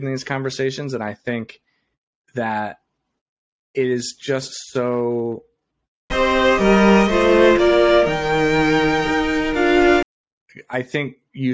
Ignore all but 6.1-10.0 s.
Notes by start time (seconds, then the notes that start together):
6.10 C4 G4 C5 D#5
6.58 G3 A#4
7.06 A3 F4 C5
7.57 A#3 A#4 D5
8.05 D#3 D#4 G5
9.07 D#4
9.54 D4 F4 F5